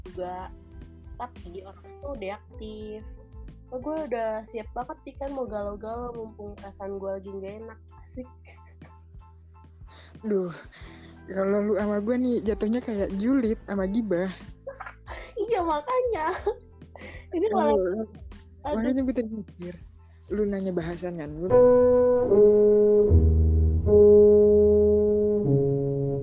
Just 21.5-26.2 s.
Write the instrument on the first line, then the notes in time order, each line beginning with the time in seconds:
tuba
21.50 B3
22.29 G#3
23.08 D#2
23.86 G#3
25.44 C#3